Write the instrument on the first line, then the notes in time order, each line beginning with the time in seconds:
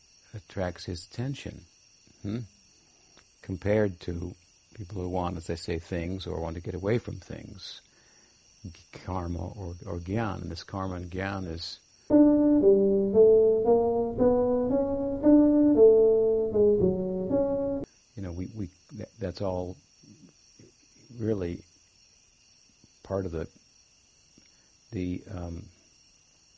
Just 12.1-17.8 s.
tuba
12.10 D4
12.61 G3
13.13 A3
13.65 A#3
14.18 B3
14.69 C#4
15.23 D4
15.75 A3
16.52 G#3
16.80 F#3
17.29 C#4